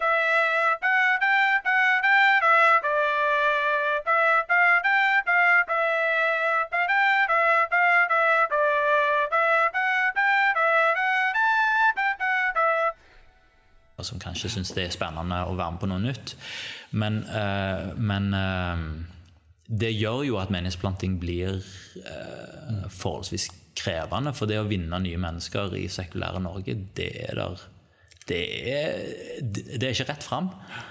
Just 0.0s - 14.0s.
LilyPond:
\new Staff \with { instrumentName = "trumpet" } { \time 4/4 \tempo 4 = 148 e''2 fis''4 g''4 | fis''4 g''4 e''4 d''4~ | d''2 e''4 f''4 | g''4 f''4 e''2~ |
e''8 f''8 g''4 e''4 f''4 | e''4 d''2 e''4 | fis''4 g''4 e''4 fis''4 | a''4. g''8 fis''4 e''4 | }